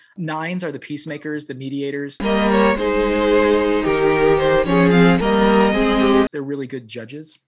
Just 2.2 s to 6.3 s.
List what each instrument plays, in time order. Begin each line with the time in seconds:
2.20 cello G3, viola A#3, violin A#4 D#5
2.51 violin C#5
2.74 cello G#3, viola D#4, violin G#4 C5
3.83 cello D#3, violin G4 A#4
4.38 violin C5
4.65 cello F3, viola C#4, violin G#4 C#5
4.90 viola C4, violin F5
5.20 cello G3, viola A#3, violin A#4 D#5
5.72 cello G#3, viola C4, violin G#4
6.00 violin G4